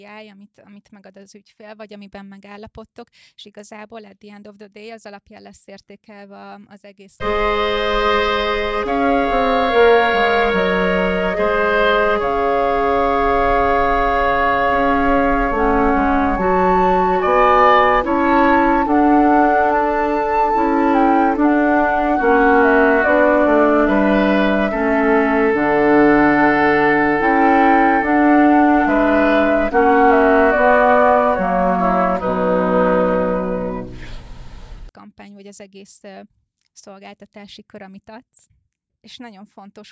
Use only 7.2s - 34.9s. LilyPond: <<
  \new Staff \with { instrumentName = "flute" } { \time 4/4 \tempo 4 = 72 dis''2 f''2 | dis''2 f''2~ | f''2 fis''4 a''4 | gis''4 a''4 fis''4 a''4~ |
a''8 g''8 fis''4. e''8 d''4 | e''2 fis''2 | g''4 fis''4 e''4 fis''8 e''8 | d''4 cis''4 b'2 | }
  \new Staff \with { instrumentName = "oboe" } { \time 4/4 c''2 cis''2~ | cis''4 c''4 cis''2~ | cis''1 | d''4 cis''4 a'2~ |
a'2 fis'2 | b'4 a'2.~ | a'2 b'4 fis'4~ | fis'4. e'8 dis'2 | }
  \new Staff \with { instrumentName = "clarinet" } { \time 4/4 gis'2. ais'4~ | ais'4 gis'2.~ | gis'2 cis'4 fis'4~ | fis'4 e'4 d'2 |
e'4 d'4 cis'4 d'4~ | d'4 cis'4 d'2 | e'4 d'2 cis'4 | b4 ais4 fis2 | }
  \new Staff \with { instrumentName = "bassoon" } { \time 4/4 gis2 cis'8 c'8 ais8 gis8 | fis4 gis4 cis2~ | cis4 cis'4 a8 gis8 fis4 | b4 cis'4 d'2 |
cis'4 d'4 ais4 b8 a8 | g4 a4 d2 | cis'4 d'4 gis4 ais4 | b4 fis4 b,2 | }
>>